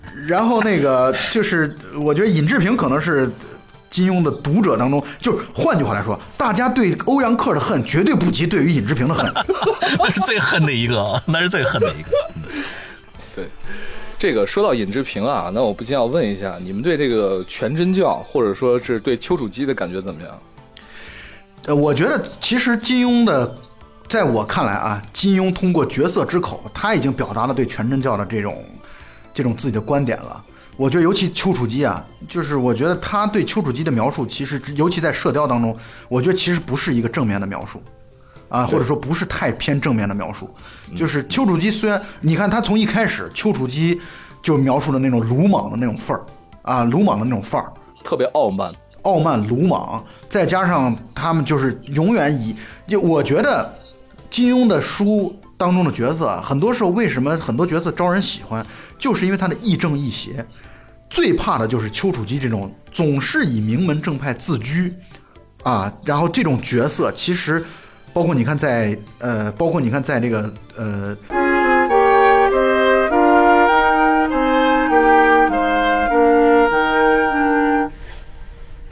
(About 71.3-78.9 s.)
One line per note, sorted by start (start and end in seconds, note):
71.30 71.61 C#4
71.30 71.90 F4
71.30 71.88 G#4
71.30 71.90 G#5
71.61 71.88 C4
71.88 72.48 A#3
71.88 73.09 G4
71.88 72.48 C#5
71.88 72.50 G5
72.51 73.09 C4
72.51 73.10 C5
72.51 73.10 D#5
73.09 73.69 D4
73.09 73.69 F4
73.09 74.29 A#4
73.09 73.67 F5
73.67 74.29 D#4
73.67 76.08 D#4
73.67 74.27 G5
74.29 74.89 C4
74.29 74.89 C5
74.29 74.90 G#5
74.89 75.48 A#3
74.89 75.51 G4
74.89 75.49 G5
75.48 76.08 G#3
75.48 76.09 C5
75.48 76.69 F5
76.08 76.70 A#3
76.08 76.68 D4
76.08 77.89 A#4
76.70 77.89 D#3
76.70 77.29 D#4
76.70 77.91 G5
77.29 77.88 D4